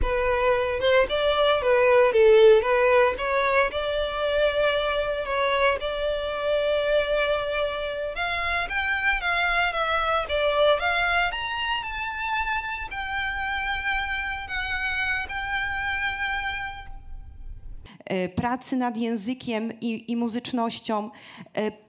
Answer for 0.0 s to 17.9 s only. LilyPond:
\new Staff \with { instrumentName = "violin" } { \time 4/4 \tempo 4 = 114 b'4. c''8 d''4 b'4 | a'4 b'4 cis''4 d''4~ | d''2 cis''4 d''4~ | d''2.~ d''8 f''8~ |
f''8 g''4 f''4 e''4 d''8~ | d''8 f''4 ais''4 a''4.~ | a''8 g''2. fis''8~ | fis''4 g''2. | }